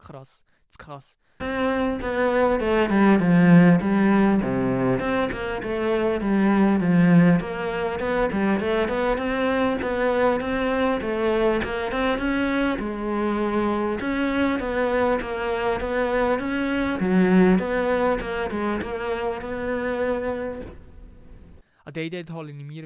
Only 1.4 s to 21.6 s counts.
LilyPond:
\new Staff \with { instrumentName = "cello" } { \time 4/4 \tempo 4 = 100 c'4 b4 a8 g8 f4 | g4 c4 c'8 ais8 a4 | g4 f4 ais4 b8 g8 | a8 b8 c'4 b4 c'4 |
a4 ais8 c'8 cis'4 gis4~ | gis4 cis'4 b4 ais4 | b4 cis'4 fis4 b4 | ais8 gis8 ais4 b2 | }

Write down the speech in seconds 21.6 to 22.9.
Ein Day-Date hole ich mir,